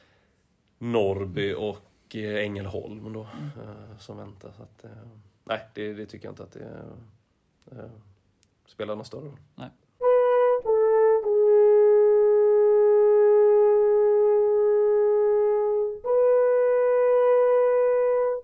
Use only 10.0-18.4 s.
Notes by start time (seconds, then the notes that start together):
10.00 B4
10.65 A4
11.23 G#4
16.04 B4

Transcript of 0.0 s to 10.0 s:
Norrby och eh, Ängelholm då, eh, som väntar. Så att, eh, nej, det, det tycker jag inte att det eh, spelar någon större roll.